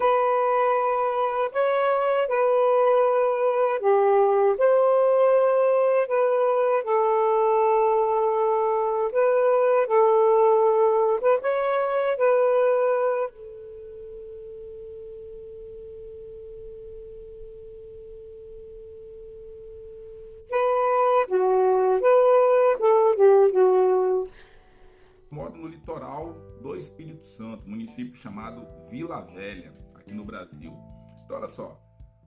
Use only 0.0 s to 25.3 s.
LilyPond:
\new Staff \with { instrumentName = "saxophone" } { \time 4/4 \tempo 4 = 79 b'2 cis''4 b'4~ | b'4 g'4 c''2 | b'4 a'2. | b'4 a'4.~ a'16 b'16 cis''4 |
b'4. a'2~ a'8~ | a'1~ | a'2. b'4 | fis'4 b'4 a'8 g'8 fis'4 | }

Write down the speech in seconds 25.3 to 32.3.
moro no litoral do Espírito Santo, município chamado Vila Velha, aqui no Brasil. Então, olha só,